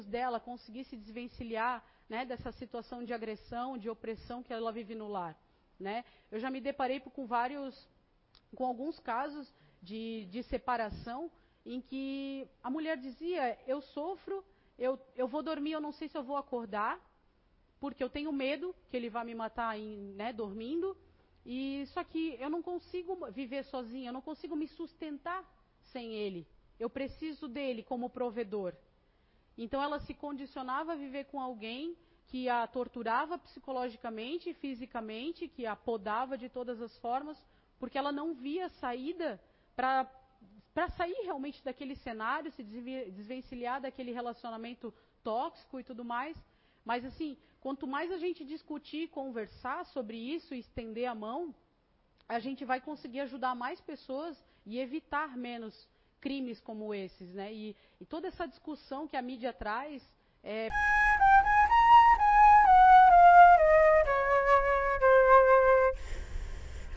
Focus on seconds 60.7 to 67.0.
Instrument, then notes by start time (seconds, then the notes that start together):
flute
60.70 G#5
61.19 G5
61.43 G#5
61.68 A#5
62.18 G#5
62.65 F#5
63.10 F5
63.57 D#5
64.05 C#5
65.00 C5